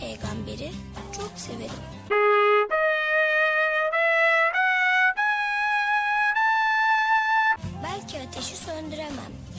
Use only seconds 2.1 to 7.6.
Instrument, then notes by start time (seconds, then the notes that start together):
trumpet
2.10 G#4
2.70 D#5
3.91 E5
4.53 F#5
5.16 G#5
6.34 A5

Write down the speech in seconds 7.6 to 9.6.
Belki ateşi söndüremem.